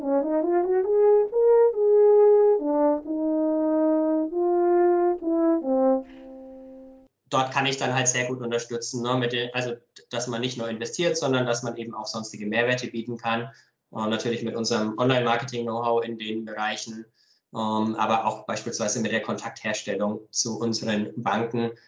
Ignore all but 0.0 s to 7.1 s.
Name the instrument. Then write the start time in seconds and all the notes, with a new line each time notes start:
horn
0.00 C#4
0.22 D#4
0.42 F4
0.64 F#4
0.83 G#4
1.31 A#4
1.73 G#4
2.59 D4
3.05 D#4
4.31 F4
5.21 E4
5.61 C4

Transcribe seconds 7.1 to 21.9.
dort kann ich dann halt sehr gut unterstützen, ne, mit den, also dass man nicht nur investiert, sondern dass man eben auch sonstige Mehrwerte bieten kann. Und natürlich mit unserem Online-Marketing-Know-how in den Bereichen. ähm, aber auch beispielsweise mit der Kontaktherstellung zu unseren Banken